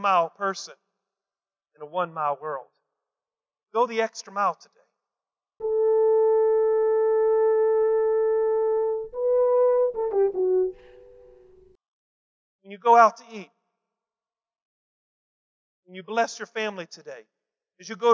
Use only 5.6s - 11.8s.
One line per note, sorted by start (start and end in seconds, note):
5.60 9.12 A4
9.13 9.93 B4
9.94 10.11 A4
10.11 10.32 G4
10.34 10.74 F#4